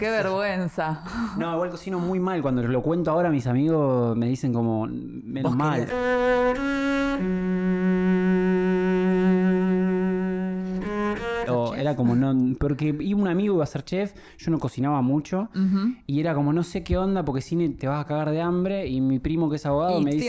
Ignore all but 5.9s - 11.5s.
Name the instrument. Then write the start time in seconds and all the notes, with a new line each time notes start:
cello
5.90 B3
6.56 C#4
7.18 F#3
10.84 G#3
11.17 A#3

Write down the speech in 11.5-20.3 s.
O chef? era como, no. Porque iba un amigo iba a ser chef, yo no cocinaba mucho. Y era como, no sé qué onda, porque cine te vas a cagar de hambre. Y mi primo, que es abogado, Y me dice.